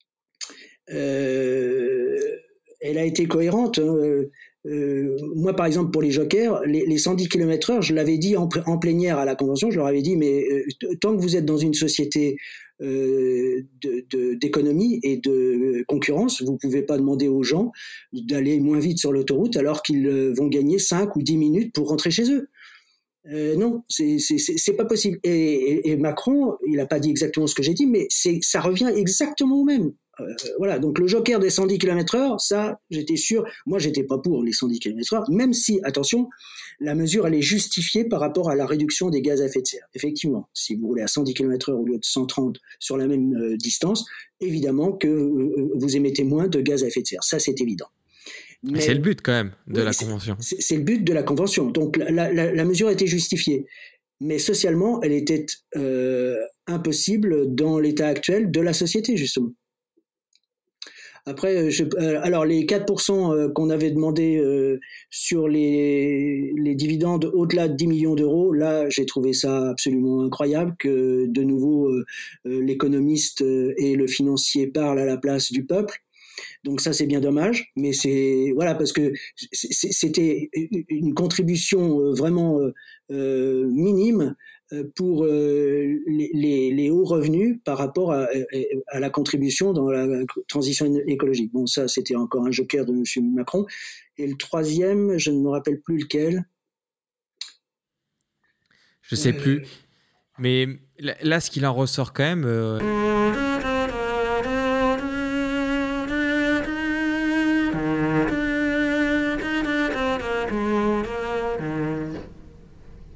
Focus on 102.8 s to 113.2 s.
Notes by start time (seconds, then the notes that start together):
102.80 G#3
103.34 C#4
103.61 C4
103.89 A#3
104.44 C4
104.98 C#4
106.08 D4
106.64 D#4
107.73 D#3
108.29 D4
109.42 D#4
109.65 D4
109.93 C4
110.20 A#3
110.50 G#3
111.04 A#3
111.59 D#3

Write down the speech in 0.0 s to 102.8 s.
euh, elle a été cohérente. Hein. Euh, moi, par exemple, pour les jokers, les, les 110 km/h, je l'avais dit en, plénière à la convention, je leur avais dit, mais euh, tant que vous êtes dans une société euh, d'économie et de concurrence, vous pouvez pas demander aux gens d'aller moins vite sur l'autoroute alors qu'ils euh, vont gagner 5 ou 10 minutes pour rentrer chez eux. Euh, non, c'est pas possible. Et, et, et Macron, il n'a pas dit exactement ce que j'ai dit, mais ça revient exactement au même. Euh, voilà, donc le joker des 110 km heure, ça, j'étais sûr, moi j'étais pas pour les 110 km heure, même si, attention, la mesure elle est justifiée par rapport à la réduction des gaz à effet de serre. Effectivement, si vous roulez à 110 km heure au lieu de 130 sur la même euh, distance, évidemment que euh, vous émettez moins de gaz à effet de serre, ça c'est évident. C'est le but quand même de la convention. C'est le but de la convention. Donc la, la, la mesure était justifiée mais socialement, elle était euh, impossible dans l'état actuel de la société, justement. Après, euh, je, euh, alors les 4% euh, qu'on avait demandé sur les, les dividendes au-delà de 10 millions d'euros, là, j'ai trouvé ça absolument incroyable que de nouveau l'économiste et le financier parlent à la place du peuple. Donc ça c'est bien dommage, mais c'est voilà parce que c'était une contribution vraiment minime euh, pour euh, les, les, hauts revenus par rapport à, à, la contribution dans la transition écologique. Bon, ça, c'était encore un joker de M. Macron. Et le troisième, je ne me rappelle plus lequel. Je sais plus. Euh, Mais là, ce qu'il en ressort quand même,